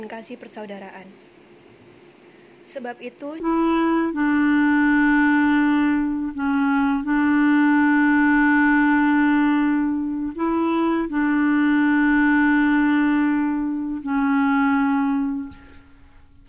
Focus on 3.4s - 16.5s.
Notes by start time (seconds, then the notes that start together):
3.40 E4
4.13 D4
6.34 C#4
7.04 D4
10.35 E4
11.09 D4
14.02 C#4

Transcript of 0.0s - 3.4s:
dan kasih persaudaraan. Sebab itu,